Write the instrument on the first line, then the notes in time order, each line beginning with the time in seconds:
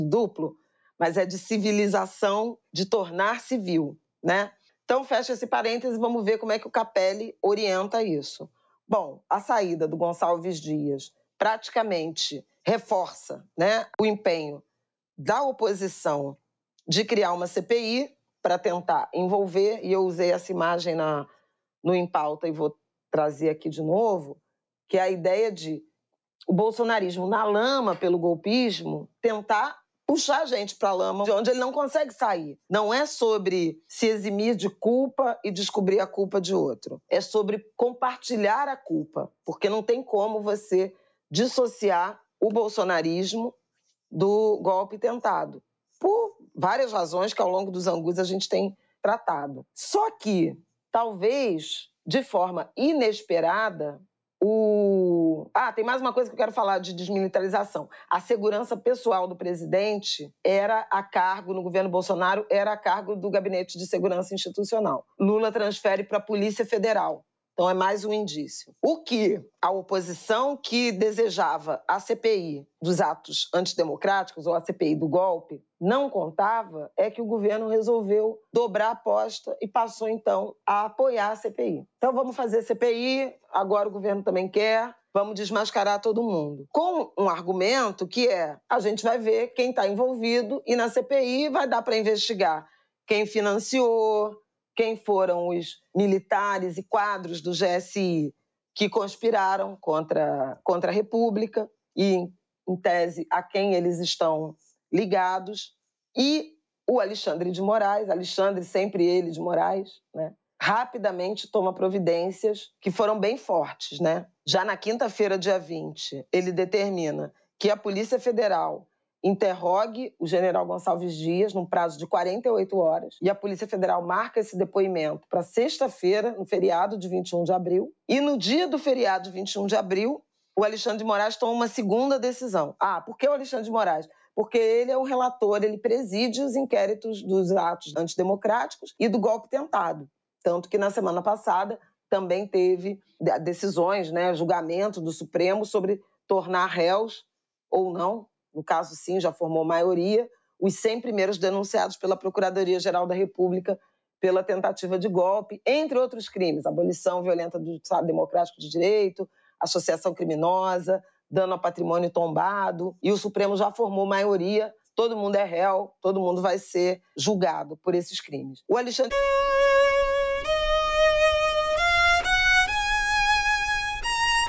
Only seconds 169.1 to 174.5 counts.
violin
169.10 C#5
170.44 D#5
171.77 F5
172.24 F#5
172.67 G#5
174.03 A#5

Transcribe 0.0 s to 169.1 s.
duplo, mas é de civilização, de tornar civil, né? Então, fecha esse parêntese e vamos ver como é que o Capelli orienta isso. Bom, a saída do Gonçalves Dias praticamente reforça né, o empenho da oposição de criar uma CPI para tentar envolver, e eu usei essa imagem na, no Em Pauta e vou trazer aqui de novo, que é a ideia de o bolsonarismo na lama pelo golpismo tentar puxar a gente para a lama de onde ele não consegue sair. Não é sobre se eximir de culpa e descobrir a culpa de outro. É sobre compartilhar a culpa, porque não tem como você dissociar o bolsonarismo do golpe tentado. Por várias razões que ao longo dos angus a gente tem tratado. Só que talvez de forma inesperada, o... Ah, tem mais uma coisa que eu quero falar de desmilitarização. A segurança pessoal do presidente era a cargo, no governo Bolsonaro, era a cargo do Gabinete de Segurança Institucional. Lula transfere para a Polícia Federal. Então é mais um indício. O que a oposição que desejava a CPI dos atos antidemocráticos ou a CPI do golpe não contava é que o governo resolveu dobrar a aposta e passou então a apoiar a CPI. Então vamos fazer CPI, agora o governo também quer, vamos desmascarar todo mundo. Com um argumento que é: a gente vai ver quem está envolvido e na CPI vai dar para investigar quem financiou, quem foram os militares e quadros do GSI que conspiraram contra, contra a República e, em tese, a quem eles estão ligados, e o Alexandre de Moraes, Alexandre sempre ele de Moraes, né? rapidamente toma providências que foram bem fortes. Né? Já na quinta-feira, dia 20, ele determina que a Polícia Federal interrogue o general Gonçalves Dias num prazo de 48 horas e a Polícia Federal marca esse depoimento para sexta-feira, no feriado de 21 de abril. E no dia do feriado de 21 de abril, o Alexandre de Moraes toma uma segunda decisão. Ah, por que o Alexandre de Moraes? Porque ele é o relator, ele preside os inquéritos dos atos antidemocráticos e do golpe tentado. Tanto que na semana passada também teve decisões, né, julgamento do Supremo sobre tornar réus ou não no caso sim, já formou maioria, os 100 primeiros denunciados pela Procuradoria-Geral da República pela tentativa de golpe, entre outros crimes, abolição violenta do Estado Democrático de Direito, associação criminosa, dano ao patrimônio tombado, e o Supremo já formou maioria, todo mundo é réu, todo mundo vai ser julgado por esses crimes. O Alexandre